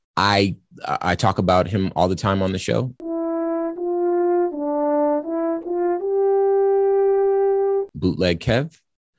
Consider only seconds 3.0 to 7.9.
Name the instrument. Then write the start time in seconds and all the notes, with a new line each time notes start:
horn
3.00 E4
3.76 F4
4.51 D4
5.23 E4
5.65 F4
6.00 G4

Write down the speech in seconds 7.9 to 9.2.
Bootleg Kev.